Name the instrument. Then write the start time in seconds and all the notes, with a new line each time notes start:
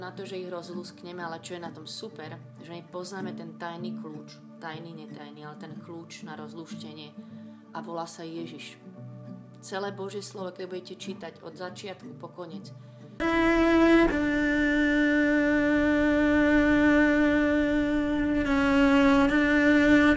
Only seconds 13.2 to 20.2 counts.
cello
13.20 E4
14.11 D4
18.45 C#4
19.29 D4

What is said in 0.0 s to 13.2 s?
na to, že ich rozlúskneme, ale čo je na tom super, že my poznáme ten tajný kľúč, tajný, netajný, ale ten kľúč na rozlúštenie a volá sa Ježiš. Celé Božie slovo, keď budete čítať od začiatku po konec,